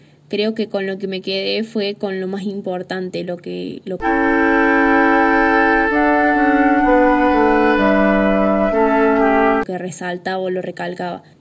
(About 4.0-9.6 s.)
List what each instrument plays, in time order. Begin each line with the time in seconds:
4.00 bassoon C#4, clarinet E4, oboe A4, flute G5
5.89 bassoon D4, clarinet D4, flute F#5
6.34 bassoon C#4
6.83 bassoon B3, oboe B4
7.32 bassoon A3
7.77 bassoon G3, flute E5
8.70 bassoon A3, clarinet C#4, oboe A4
9.19 oboe G4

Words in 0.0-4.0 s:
creo que con lo que me quedé fue con lo más importante, lo que, lo